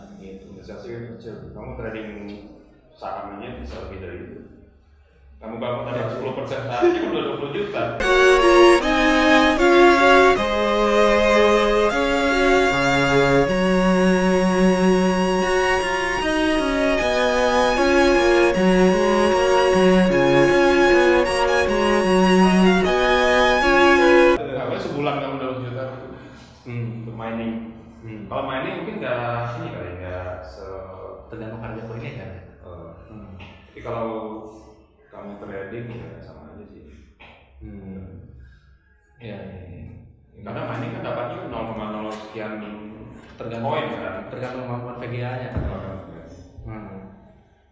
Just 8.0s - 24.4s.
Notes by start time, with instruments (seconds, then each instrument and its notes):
8.00 cello A#3, viola F#4, violin C#5 F#5
8.40 viola F4, violin A#5
8.79 cello C4, viola D#4, violin D#5 G#5
9.56 cello C#4, viola F4, violin C#5 F5
9.99 viola F#4
10.35 cello G#3, viola G#4, violin C5 D#5
11.89 cello C#4, violin C#5 F5
12.31 viola F#4
12.70 cello C#3, viola G#4
13.47 cello F#3, viola F#4, violin A#5
15.42 cello F#4
15.81 cello F4
16.21 cello D#4, violin D#5
16.59 cello C#4
16.97 cello B3, violin G#5
17.75 cello C#4, viola F4, violin C#5
18.15 cello A#3
18.54 cello F#3, viola F#4, violin A#5
18.93 cello G#3
19.33 cello A#3
19.74 cello F#3
20.09 cello C#3, viola F4, violin G#5
20.50 cello C#4
20.92 cello B3
21.25 cello A#3, viola F#4, violin A#5
21.47 violin G#5
21.68 cello G#3, violin A#5
22.04 cello F#3
22.43 violin D#5
22.65 violin F5
22.83 cello B3, violin D#5 G#5
23.61 cello C#4, viola F4, violin C#5
23.98 violin B4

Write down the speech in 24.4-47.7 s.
Apa sebulan kamu 20 juta Hmm. untuk mining. Hmm. Kalau mining mungkin nggak ini kali nggak se Tergantung harga koinnya kan. eh, Hmm. tapi kalau kamu trading ya sama aja sih. Hmm. Iya, iya, iya. Karena mining kan dapatnya 0,0 sekian tergantung koin kan. tergantung kemampuan VGA-nya kan. Hmm.